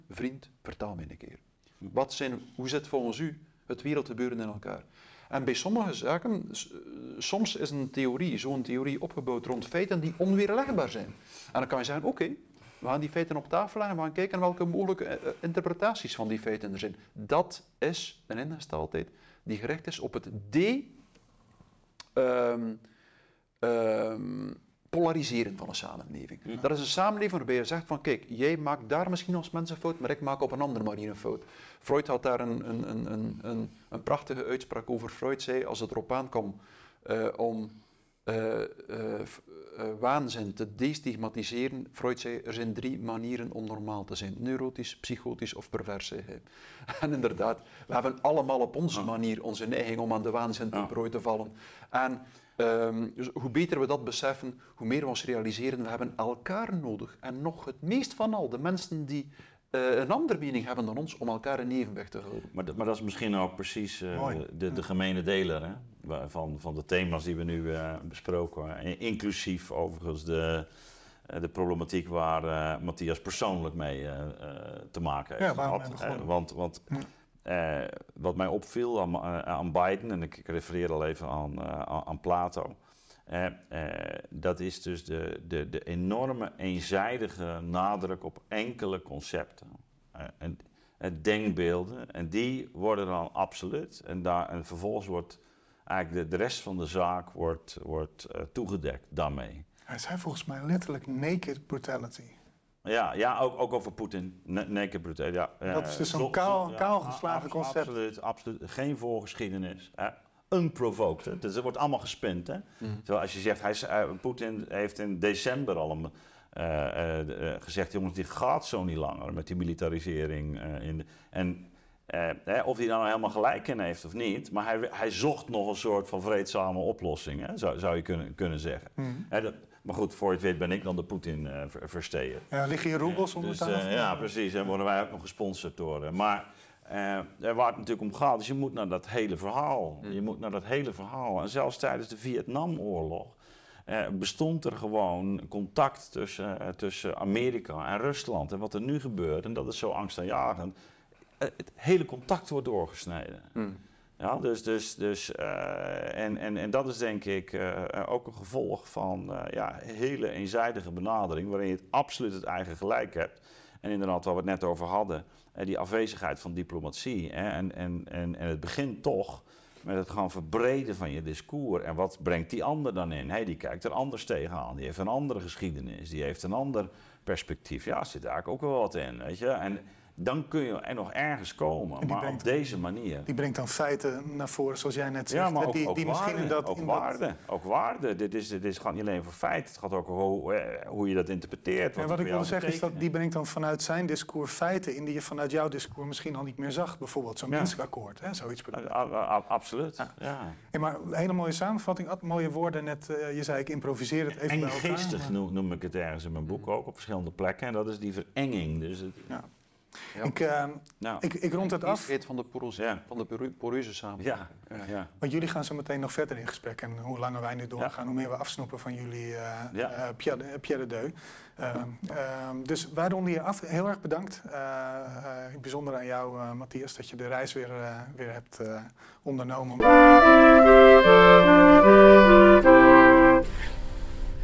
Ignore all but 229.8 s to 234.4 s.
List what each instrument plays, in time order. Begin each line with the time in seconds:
229.80 bassoon B3, clarinet D4, oboe D5, flute F5
230.20 bassoon C4, clarinet E4, flute E5
230.63 clarinet G4, oboe C5
231.02 bassoon F3, clarinet A4, flute D5
231.42 clarinet D4
231.82 bassoon G3, clarinet G4, oboe B4
232.24 clarinet F4
232.60 bassoon C3, clarinet E4, oboe G4, flute C5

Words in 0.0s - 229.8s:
vriend, vertel me een keer. Wat zijn, hoe zit volgens u het wereldgebeuren in elkaar. En bij sommige zaken, soms is een theorie, zo'n theorie opgebouwd rond feiten die onweerlegbaar zijn. En dan kan je zeggen, oké, we gaan die feiten op tafel leggen en we gaan kijken welke mogelijke eh, eh, interpretaties van die feiten er zijn. Dat is een ingesteldheid die gericht is op het de... Um, um, polariseren van een samenleving. Dat is een samenleving waarbij je zegt van kijk, jij maakt daar misschien als mens een fout, maar ik maak op een andere manier een fout. Freud had daar een, een, een, een, een prachtige uitspraak over. Freud zei, als het erop aankomt uh, om uh, uh, waanzin te destigmatiseren, Freud zei, er zijn drie manieren om normaal te zijn. Neurotisch, psychotisch of pervers. En inderdaad, we hebben allemaal op onze manier onze neiging om aan de waanzin te prooi te vallen. En Um, dus hoe beter we dat beseffen, hoe meer we ons realiseren, we hebben elkaar nodig. En nog het meest van al, de mensen die uh, een andere mening hebben dan ons, om elkaar in evenwicht te houden. Maar, maar dat is misschien ook precies uh, de, de gemene deler hè? Van, van de thema's die we nu uh, besproken. Inclusief overigens de, de problematiek waar Matthias persoonlijk mee te maken heeft ja, gehad. want want uh, wat mij opviel aan, uh, aan, Biden, en ik, refereer al even aan, uh, aan Plato, dat is dus de, de, de enorme eenzijdige nadruk op enkele concepten. en, denkbeelden, en die worden dan absoluut, en, daar, en vervolgens wordt eigenlijk de, de rest van de zaak wordt, wordt toegedekt daarmee. Hij zei volgens mij letterlijk naked brutality. Ja, ja ook, ook over Poetin. Naked brutal. Ja, Dat is dus zo'n kaal- kaal geslagen concept. Absoluut, absoluut. Geen voorgeschiedenis. Hè. Unprovoked. Hè. Dus er wordt allemaal gespint. Hè. Terwijl als je zegt, hij, is- eh, Poetin heeft in december al een, eh, eh, eh, gezegd... jongens, dit gaat zo niet langer met die militarisering. eh, in de, en eh, hè, of hij daar nou helemaal gelijk in heeft of niet... maar hij, hij zocht nog een soort van vreedzame oplossing, hè, zou, zou je kunnen, kunnen zeggen. Hè, dat, maar goed, voor je het weet ben ik dan de Poetin-versteer. Ja, liggen hier roebels onder Dus, tafel? eh, ja, precies. En worden wij ook nog gesponsord door. eh, Maar eh, eh, waar het natuurlijk om gaat, is je moet naar dat hele verhaal. Je moet naar dat hele verhaal. En zelfs tijdens de Vietnamoorlog eh, bestond er gewoon contact tussen, eh, tussen Amerika en Rusland. En wat er nu gebeurt, en dat is zo angstaanjagend, eh, het hele contact wordt doorgesneden. Ja, dus, dus, dus eh, en, en, en dat is denk ik eh, ook een gevolg van eh, ja, hele eenzijdige benadering, waarin je het absoluut het eigen gelijk hebt. En inderdaad, waar we het net over hadden, eh, die afwezigheid van diplomatie. Hè, en, en, en, en het begint toch met het gaan verbreden van je discours. En wat brengt die ander dan in? Hey, die kijkt er anders tegenaan, die heeft een andere geschiedenis, die heeft een ander perspectief. Ja, zit daar ook wel wat in, weet je. En dan kun je er nog ergens komen, maar op deze manier. Die brengt dan feiten naar voren, zoals jij net zegt. Ja, maar ook, die, ook die waarde. misschien in dat, ook in dat- waarde. Ook waarde. Dit, is, dit is, gaat niet alleen voor feiten. Het gaat ook over hoe, eh, hoe je dat interpreteert. Ja, het wat ik wil zeggen is dat die brengt dan vanuit zijn discours feiten in die je vanuit jouw discours misschien al niet meer zag. Bijvoorbeeld zo'n Ja. Minsk-akkoord, hè, zoiets. A- a- absoluut. Ja. Hey, maar een hele mooie samenvatting, mooie woorden. Net, eh, je zei ik improviseer het even En bij elkaar. geestig maar- noem ik het ergens in mijn boek ook, op verschillende plekken. En dat is die verenging. Dus het, Ja. Ja. Ik, eh, nou, ik, ik rond het af, Heet van de, porose, Ja. van de poreuze samenleving. ja, ja. want jullie gaan zo meteen nog verder in gesprek. En hoe langer wij nu doorgaan, hoe meer we afsnoepen van jullie eh Ja. eh, Pierre, de- Pierre de Deux. Eh, ehm, dus wij ronden hier af. Heel erg bedankt. Eh, in het bijzonder aan jou, eh, Matthias, dat je de reis weer, weer hebt eh, ondernomen om